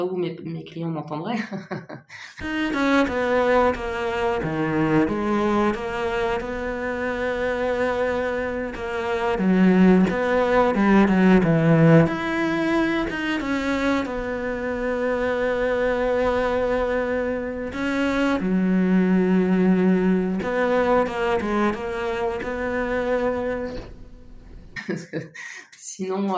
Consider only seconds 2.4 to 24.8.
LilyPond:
\new Staff \with { instrumentName = "cello" } { \time 4/4 \tempo 4 = 90 dis'8 cis'8 b4 ais4 dis4 | gis4 ais4 b2~ | b4. ais4 fis4 b8~ | b8 g8 fis8 e4 e'4. |
dis'8 cis'4 b2~ b8~ | b2. cis'4 | fis2. b4 | ais8 gis8 ais4 b2 | }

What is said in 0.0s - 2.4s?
où mes, mes clients m'entendraient.